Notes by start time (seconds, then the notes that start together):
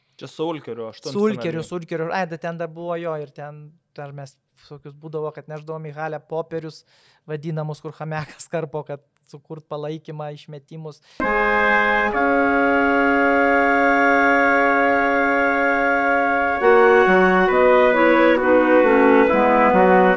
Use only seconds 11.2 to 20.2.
11.20 G#3 G#4 C5 G#5
12.12 C#4 C#5 F5
16.60 A#3 F#4 F#5
17.05 F#3
17.47 B3 B4 D#5
17.93 E4 C#5
18.36 D#4 F#4 B4
18.82 A3 C#4
19.28 G#3 B3 E4
19.72 F#3 F#4